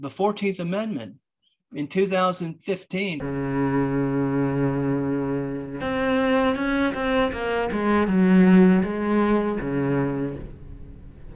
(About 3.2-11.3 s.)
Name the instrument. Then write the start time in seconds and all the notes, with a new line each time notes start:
cello
3.20 C#3
5.80 C4
6.55 C#4
6.94 C4
7.32 A#3
7.71 G#3
8.07 F#3
8.83 G#3
9.60 C#3